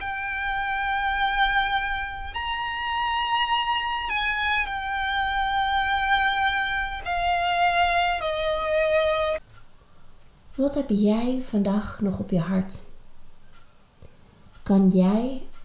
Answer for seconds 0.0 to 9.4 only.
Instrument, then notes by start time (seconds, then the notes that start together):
violin
0.00 G5
2.33 A#5
4.09 G#5
4.66 G5
7.05 F5
8.20 D#5